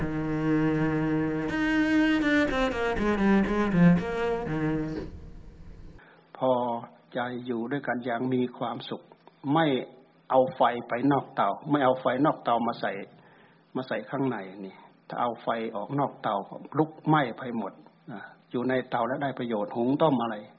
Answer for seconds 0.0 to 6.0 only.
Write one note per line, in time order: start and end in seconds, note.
0.00 1.49 D#3
1.49 2.22 D#4
2.22 2.47 D4
2.50 2.71 C4
2.71 2.96 A#3
2.98 3.18 G#3
3.18 3.43 G3
3.47 3.72 G#3
3.72 3.97 F3
3.99 4.46 A#3
4.46 4.96 D#3